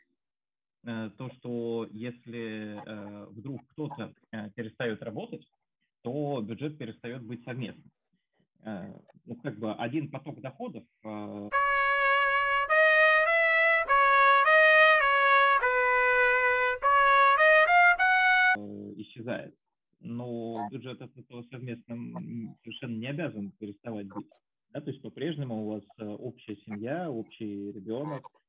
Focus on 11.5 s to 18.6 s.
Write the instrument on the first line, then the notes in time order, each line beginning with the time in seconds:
trumpet
11.52 C#5
12.68 D#5
13.25 E5
13.88 C#5
14.44 D#5
15.00 C#5
15.61 B4
16.82 C#5
17.37 D#5
17.66 F5
17.98 F#5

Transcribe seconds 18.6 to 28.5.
исчезает, но бюджет от этого совместным совершенно не обязан переставать быть. Да, то есть по-прежнему у вас э, общая семья, общий ребенок,